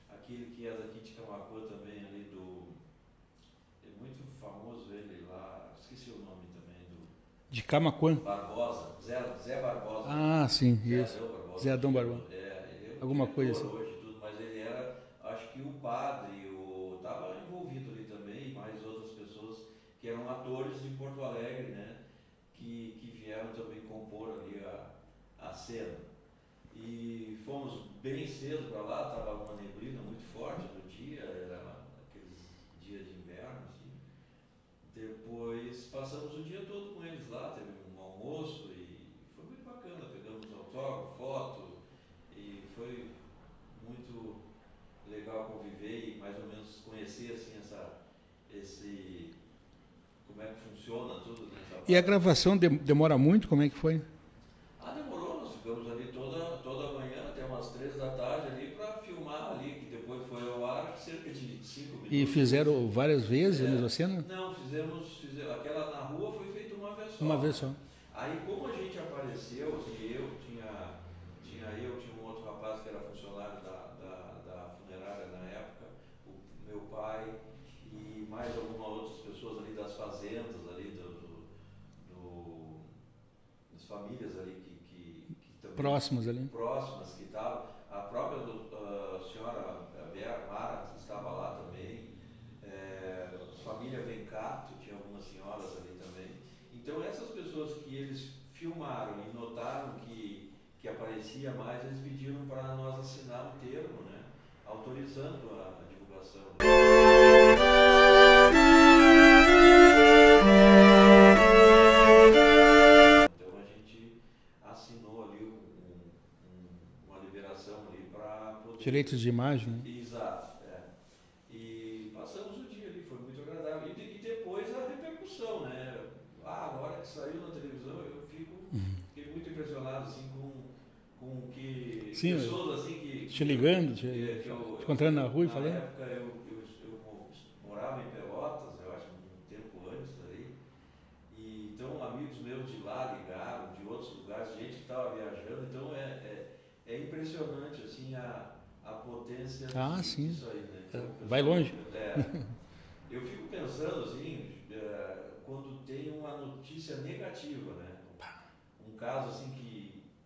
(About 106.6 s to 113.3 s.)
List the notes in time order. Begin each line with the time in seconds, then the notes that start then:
106.60 A3 F#4 C5 A5
107.55 B3 G4 D5 G5
108.51 C#4 E4 E5 A5
108.99 G5
109.44 D4 F4 F5
109.94 A4 D5
110.40 G3 A#4 E5
111.35 A3 A4 C#5
112.33 D4 D5 F5